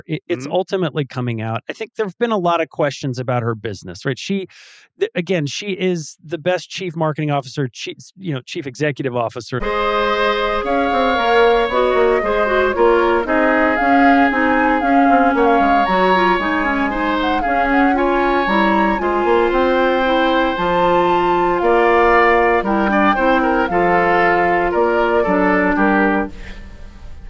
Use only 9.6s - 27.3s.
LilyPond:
<<
  \new Staff \with { instrumentName = "flute" } { \time 4/4 \tempo 4 = 115 dis''2 f''2 | dis''2 cis''4 dis''4 | f''4 gis''4 f''4 fis''16 f''8. | ais''4 gis''4. fis''8 f''8 fis''8 |
gis''4 ais''4 gis''4 g''4~ | g''4 a''2 f''4~ | f''4 g''2 f''4~ | f''4 d''2 ais'4 | }
  \new Staff \with { instrumentName = "oboe" } { \time 4/4 c''2 cis''2~ | cis''4 c''4 ais'4 gis'4~ | gis'2. cis''4~ | cis''2 c''4 gis'4 |
cis''2 c''2~ | c''2. d''4~ | d''4 ais'8 d''8 c''8 ais'8 a'4~ | a'4 ais'4 a'4 g'4 | }
  \new Staff \with { instrumentName = "clarinet" } { \time 4/4 gis'2. ais'4 | fis'4 gis'8 fis'8 f'4 dis'4 | cis'4 dis'4 cis'2 | fis'8 f'8 dis'8 cis'8 dis'4 cis'4 |
f'4 e'4 f'2 | e'4 f'2.~ | f'4 e'8 d'8 e'4 f'4~ | f'2 d'2 | }
  \new Staff \with { instrumentName = "bassoon" } { \time 4/4 gis2 cis'8 c'8 ais4 | b8 ais8 gis4 ais4 c'4 | cis'4 c'4 cis'8 c'8 ais8 gis8 | fis4 gis2 cis'4~ |
cis'4 g4 gis8 ais8 c'4~ | c'4 f2 ais4~ | ais4 g4 c'4 f4~ | f4 ais4 fis4 g4 | }
>>